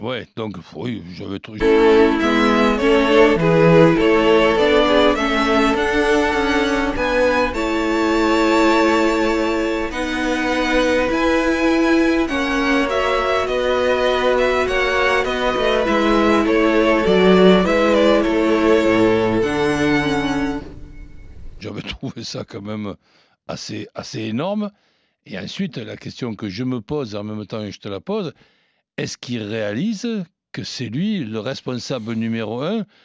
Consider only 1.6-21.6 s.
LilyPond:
<<
  \new Staff \with { instrumentName = "violin" } { \time 4/4 \tempo 4 = 101 a'4 e''4 cis''4 b'4 | cis''4 d''4 e''4 fis''4~ | fis''4 gis''4 a''2~ | a''2 fis''2 |
gis''2 fis''4 e''4 | dis''4. e''8 fis''4 dis''4 | e''4 cis''4 d''4 e''8 d''8 | cis''2 fis''2 | }
  \new Staff \with { instrumentName = "violin" } { \time 4/4 e'2 a'4 gis'4 | a'4. gis'8 a'2~ | a'4 b'4 cis''2~ | cis''2 b'2~ |
b'2 cis''2 | b'2 cis''4 b'4~ | b'4 a'2 b'4 | a'1 | }
  \new Staff \with { instrumentName = "viola" } { \time 4/4 cis'4 b4 cis'8 d'8 e'4~ | e'4 d'4 cis'4 d'4~ | d'2 e'2~ | e'2 dis'2 |
e'2 cis'4 fis'4~ | fis'1 | e'2 fis'4 e'4~ | e'2 d'4 cis'4 | }
  \new Staff \with { instrumentName = "cello" } { \time 4/4 a4 gis4 a4 e4 | a4 b4 a4 d'4 | cis'4 b4 a2~ | a2 b2 |
e'2 ais2 | b2 ais4 b8 a8 | gis4 a4 fis4 gis4 | a4 a,4 d2 | }
>>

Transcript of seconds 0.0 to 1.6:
Ouais, donc oui, j'avais